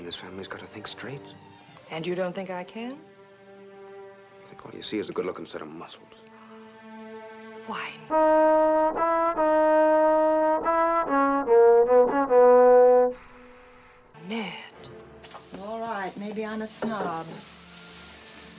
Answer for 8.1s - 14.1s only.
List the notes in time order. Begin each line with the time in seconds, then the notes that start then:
8.10 D#4
8.97 E4
9.36 D#4
10.64 E4
11.07 C#4
11.45 A#3
11.85 B3
12.11 C#4
12.28 B3